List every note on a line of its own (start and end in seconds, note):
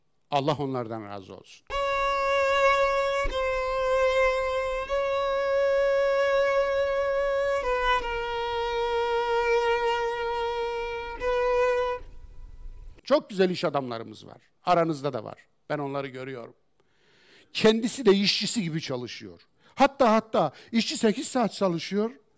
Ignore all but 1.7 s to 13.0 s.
1.70 3.28 C#5
3.30 4.88 C5
4.88 7.63 C#5
7.63 8.01 B4
8.01 11.17 A#4
11.20 11.99 B4